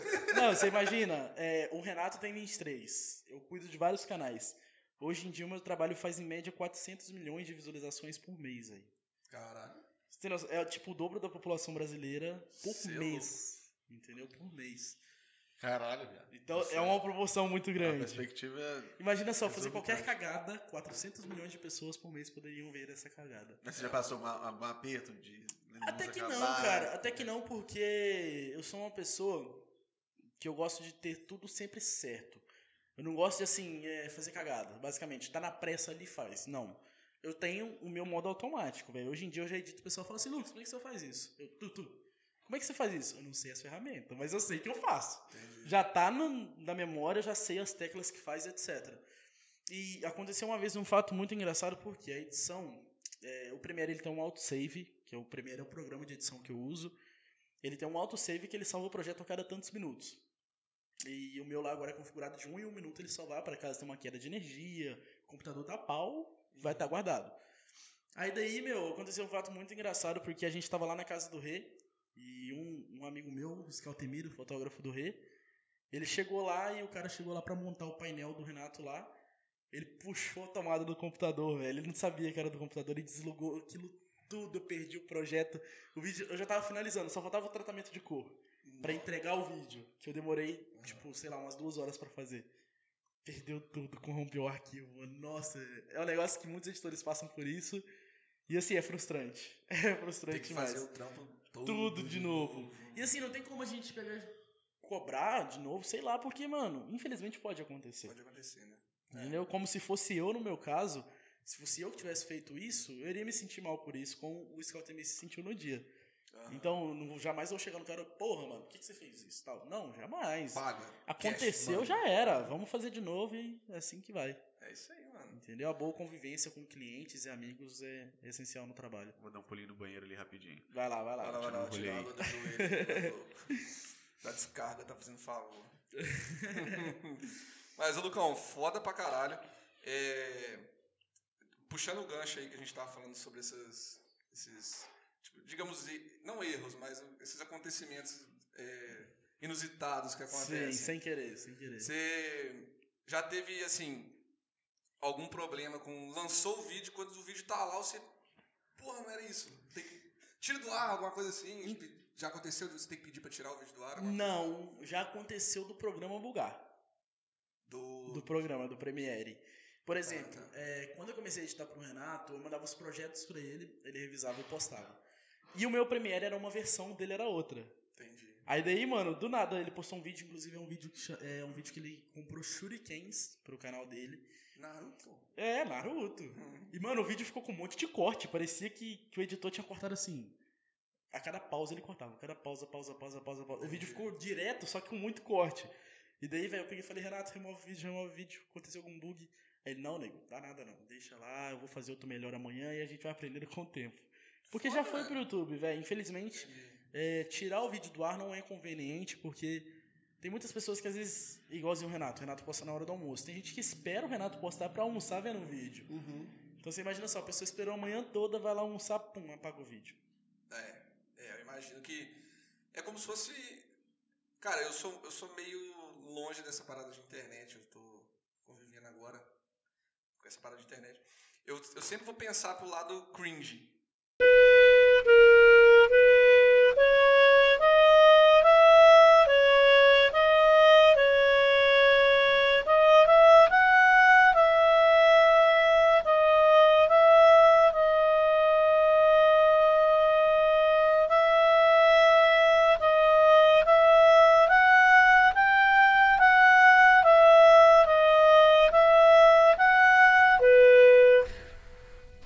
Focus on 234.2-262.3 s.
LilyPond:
\new Staff \with { instrumentName = "clarinet" } { \time 4/4 \tempo 4 = 71 b'4 ais'4 b'4 cis''4 | dis''4 e''4 cis''4 dis''4 | cis''2 dis''8 e''8 fis''4 | e''2 dis''4 e''4 |
dis''1 | e''2 dis''4 e''4 | fis''4 g''4 fis''4 e''4 | dis''4 e''4 fis''4 b'4 | }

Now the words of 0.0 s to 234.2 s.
Não, você imagina, é, o Renato tem 23. Eu cuido de vários canais. Hoje em dia o meu trabalho faz em média 400 milhões de visualizações por mês aí. Caralho. É tipo o dobro da população brasileira por Cê é mês. Entendeu? Por mês. Caralho, viado. Então é uma proporção muito A grande. perspectiva é. Imagina só, fazer qualquer cagada, 400 milhões de pessoas por mês poderiam ver essa cagada. Mas você já passou um aperto de. Até que não, acabar? cara. Até que não, porque eu sou uma pessoa que eu gosto de ter tudo sempre certo. Eu não gosto de, assim, é, fazer cagada, basicamente. Tá na pressa ali faz. Não. Eu tenho o meu modo automático, velho. Hoje em dia eu já edito, o pessoal fala assim, Lucas, como é que você faz isso? Eu, tu, tu. Como é que você faz isso? Eu não sei as ferramentas, mas eu sei que eu faço. Já tá no- na memória, já sei as teclas que faz, etc. E aconteceu uma vez um fato muito engraçado, porque a edição, é, o Premiere ele tem um autosave, que é o Premiere é o programa de edição que eu uso. Ele tem um autosave que ele salva o projeto a cada tantos minutos. E o meu lá agora é configurado de um em um minuto ele salvar para caso tenha uma queda de energia, o computador dá pau, vai estar guardado. Aí daí, meu, aconteceu um fato muito engraçado, porque a gente tava lá na casa do rei, e um, um amigo meu, o Scaltemiro, fotógrafo do rei, ele chegou lá e o cara chegou lá para montar o painel do Renato lá. Ele puxou a tomada do computador, velho. Ele não sabia que era do computador e deslogou aquilo tudo. Eu perdi o projeto. O vídeo eu já tava finalizando, só faltava o tratamento de cor Pra entregar o vídeo, que eu demorei, tipo, sei lá, umas duas horas pra fazer. Perdeu tudo, corrompeu o arquivo. mano. Nossa, é um negócio que muitos editores passam por isso. E assim, é frustrante. É frustrante Tem que demais. fazer o trampo todo Tudo de novo. E assim, não tem como a gente pegar cobrar de novo, sei lá, porque, mano, infelizmente pode acontecer. Pode acontecer, né? Entendeu? Como se fosse eu no meu caso. Se fosse eu que tivesse feito isso, eu iria me sentir mal por isso, como o Scout me sentiu no dia. Aham. Então, não, jamais vou chegar no cara, porra, mano, por que, que você fez isso? Tal. Não, jamais. Paga. Aconteceu, Cash, já era. Vamos fazer de novo e é assim que vai. É isso aí, mano. Entendeu? A boa convivência com clientes e amigos é essencial no trabalho. Vou dar um pulinho no banheiro ali rapidinho. Vai lá, vai lá. Vai lá, vai lá, um água do joelho. da descarga, tá fazendo favor. Mas, ô Lucão, foda pra caralho. É, Puxando o gancho aí que a gente tava falando sobre essas, esses, tipo, digamos, não erros, mas esses acontecimentos é, inusitados que Sim, acontecem. sem querer, sem querer. Você já teve, assim, algum problema com. Lançou o vídeo, quando o vídeo tá lá, você. Porra, não era isso. Tem que. Tira do ar, alguma coisa assim. Já aconteceu de você ter que pedir pra tirar o vídeo do ar? Não, já aconteceu do programa bugar. Do. Do programa, do Premiere. Por exemplo, Ah, tá. é, quando eu comecei a editar pro Renato, eu mandava os projetos pra ele, ele revisava e postava. E o meu Premiere era uma versão, o dele era outra. Entendi. Aí daí, mano, do nada ele postou um vídeo, inclusive é um vídeo que, é um vídeo que ele comprou shurikens pro canal dele. Naruto. É, Naruto. E, mano, o vídeo ficou com um monte de corte. Parecia que, que o editor tinha cortado assim. A cada pausa ele cortava. A cada pausa, pausa, pausa, pausa, pausa. O vídeo ficou direto, só que com muito corte. E daí, velho, eu peguei e falei, Renato, remove o vídeo, remove o vídeo. Aconteceu algum bug. Aí ele, não, nego, dá nada não. Deixa lá, eu vou fazer outro melhor amanhã e a gente vai aprendendo com o tempo. Porque já Foda, foi velho. pro YouTube, velho. Infelizmente, Entendi. é, tirar o vídeo do ar não é conveniente, porque tem muitas pessoas que às vezes, igualzinho o Renato, o Renato posta na hora do almoço. Tem gente que espera o Renato postar pra almoçar vendo o vídeo. Então você imagina só, a pessoa esperou a manhã toda, vai lá almoçar, pum, apaga o vídeo. É, é, eu imagino que é como se fosse. Cara, eu sou, eu sou meio longe dessa parada de internet. Eu tô convivendo agora com essa parada de internet. Eu, eu sempre vou pensar pro lado cringe.